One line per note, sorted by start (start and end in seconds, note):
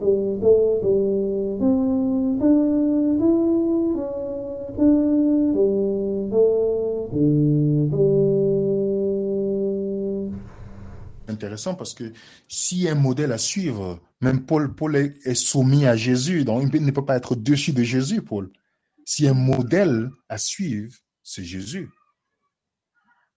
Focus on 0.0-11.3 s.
0.00 0.39 G3
0.42 0.81 A3
0.82 1.59 G3
1.59 2.38 C4
2.40 3.19 D4
3.19 3.94 E4
3.94 4.73 C#4
4.78 5.53 D4
5.53 6.31 G3
6.31 7.10 A3
7.12 7.91 D3
7.91 10.28 G3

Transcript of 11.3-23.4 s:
intéressant parce que s'il y a un modèle à suivre, même Paul, Paul est, soumis à Jésus, donc il ne peut pas être dessus de Jésus, Paul. S'il y a un modèle à suivre, c'est Jésus.